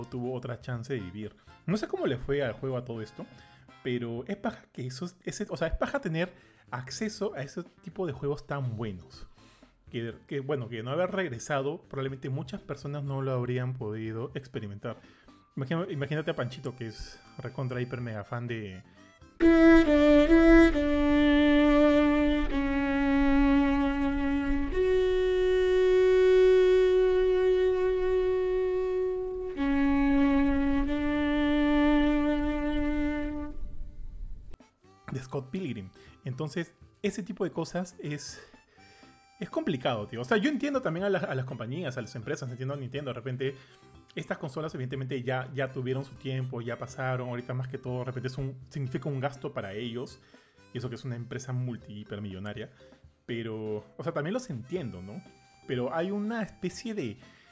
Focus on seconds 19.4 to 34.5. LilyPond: \new Staff \with { instrumentName = "viola" } { \time 4/4 \tempo 4 = 136 e'4 d'4 e'4 d'4~ | d'2. cis'4~ | cis'1 | fis'1~ |
fis'1~ | fis'2. cis'4~ | cis'2 d'2~ | d'1 | }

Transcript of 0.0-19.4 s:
tuvo otra chance de vivir. No sé cómo le fue al juego a todo esto, pero es paja que eso, ese, o sea, es paja tener acceso a ese tipo de juegos tan buenos que, bueno, que no haber regresado, probablemente muchas personas no lo habrían podido experimentar. Imagínate, a Panchito, que es recontra hiper mega fan de,